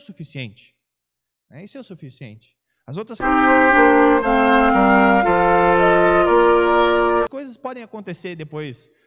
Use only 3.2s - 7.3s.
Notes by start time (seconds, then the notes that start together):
3.20 C4 D#4 G4 C5
3.69 D4
3.75 A#3
4.21 A3 C4 C5 F5
4.73 G3 A#4
5.22 F3 F4 A4
5.78 D#5
6.25 A#3 A#4 D5